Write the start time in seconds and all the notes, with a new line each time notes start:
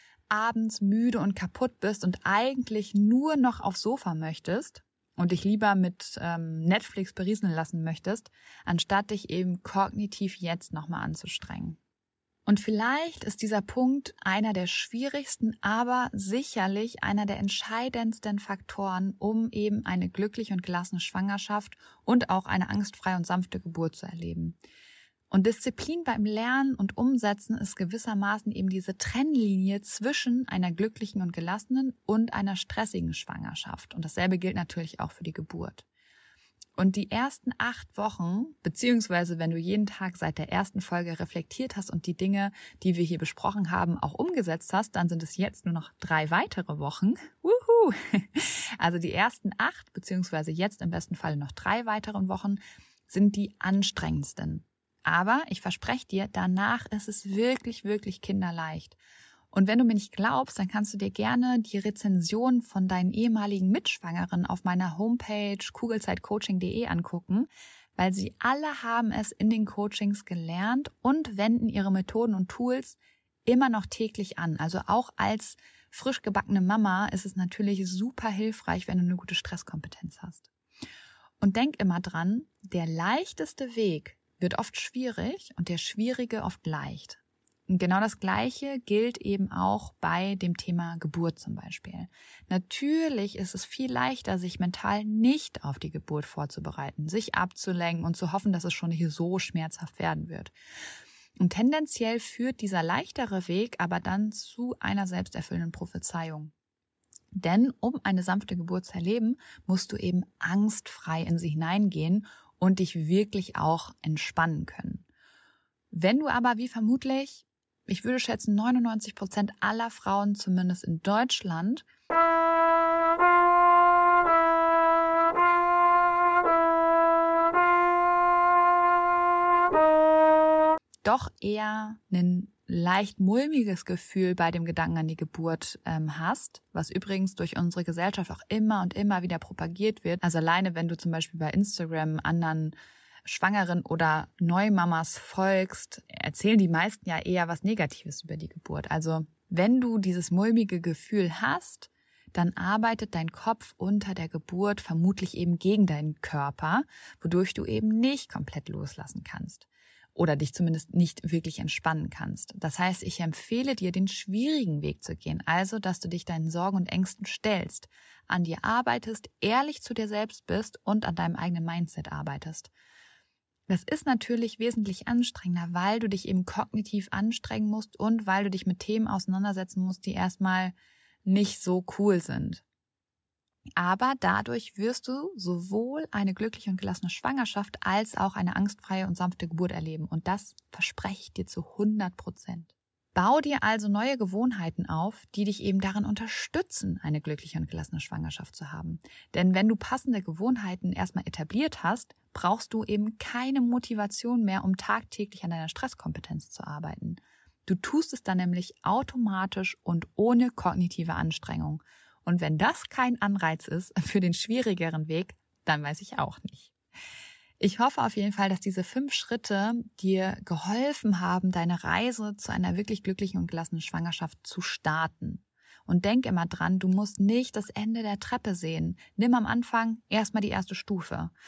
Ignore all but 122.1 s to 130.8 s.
122.10 E4
123.19 F4
124.25 E4
125.35 F4
126.44 E4
127.53 F4
129.73 D#4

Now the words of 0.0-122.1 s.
abends müde und kaputt bist und eigentlich nur noch aufs Sofa möchtest, und dich lieber mit ähm, Netflix berieseln lassen möchtest, anstatt dich eben kognitiv jetzt nochmal anzustrengen. Und vielleicht ist dieser Punkt einer der schwierigsten, aber sicherlich einer der entscheidendsten Faktoren, um eben eine glückliche und gelassene Schwangerschaft und auch eine angstfreie und sanfte Geburt zu erleben. Und Disziplin beim Lernen und Umsetzen ist gewissermaßen eben diese Trennlinie zwischen einer glücklichen und gelassenen und einer stressigen Schwangerschaft. Und dasselbe gilt natürlich auch für die Geburt. Und die ersten acht Wochen, beziehungsweise wenn du jeden Tag seit der ersten Folge reflektiert hast und die Dinge, die wir hier besprochen haben, auch umgesetzt hast, dann sind es jetzt nur noch drei weitere Wochen. Wuhu! Also die ersten acht, beziehungsweise jetzt im besten Fall noch drei weiteren Wochen, sind die anstrengendsten. Aber ich verspreche dir, danach ist es wirklich, wirklich kinderleicht. Und wenn du mir nicht glaubst, dann kannst du dir gerne die Rezension von deinen ehemaligen Mitschwangeren auf meiner Homepage kugelzeitcoaching.de angucken, weil sie alle haben es in den Coachings gelernt und wenden ihre Methoden und Tools immer noch täglich an. Also auch als frisch gebackene Mama ist es natürlich super hilfreich, wenn du eine gute Stresskompetenz hast. Und denk immer dran, der leichteste Weg, wird oft schwierig und der Schwierige oft leicht. Und genau das Gleiche gilt eben auch bei dem Thema Geburt zum Beispiel. Natürlich ist es viel leichter, sich mental nicht auf die Geburt vorzubereiten, sich abzulenken und zu hoffen, dass es schon nicht so schmerzhaft werden wird. Und tendenziell führt dieser leichtere Weg aber dann zu einer selbsterfüllenden Prophezeiung. Denn um eine sanfte Geburt zu erleben, musst du eben angstfrei in sie hineingehen und dich wirklich auch entspannen können. Wenn du aber wie vermutlich, ich würde schätzen 99 Prozent aller Frauen zumindest in Deutschland,